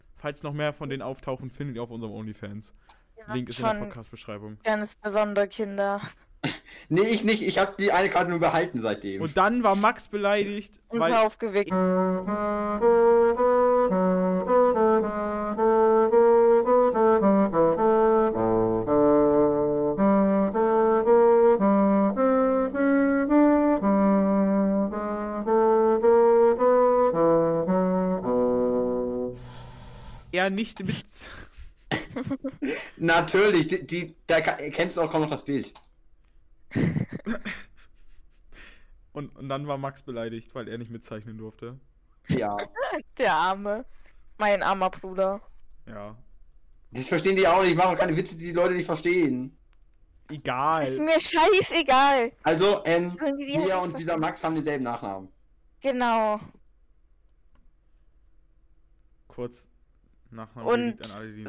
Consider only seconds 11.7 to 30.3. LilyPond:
\new Staff \with { instrumentName = "bassoon" } { \time 4/4 \tempo 4 = 109 fis4 gis4 ais4 b4 | fis4 b8 a8 gis4 a4 | ais4 b8 a8 g8 e8 a4 | a,4 d2 g4 |
a4 ais4 g4 c'4 | cis'4 d'4 g2 | gis4 a4 ais4 b4 | e4 fis4 b,2 | }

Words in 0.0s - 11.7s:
Falls noch mehr von denen auftauchen, findet ihr auf unserem OnlyFans. Wir Link ist in der Podcast-Beschreibung. ganz besondere Kinder. Nee, ich nicht. Ich habe die eine Karte nur behalten seitdem. Und dann war Max beleidigt, Und weil aufgeweckt.